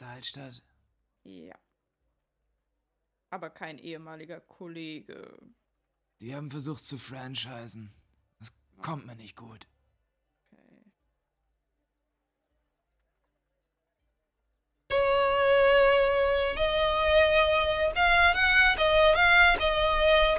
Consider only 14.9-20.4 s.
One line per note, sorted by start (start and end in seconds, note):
14.90 16.56 C#5
16.56 17.91 D#5
17.95 18.34 F5
18.34 18.76 F#5
18.77 19.15 D#5
19.15 19.56 F5
19.59 20.38 D#5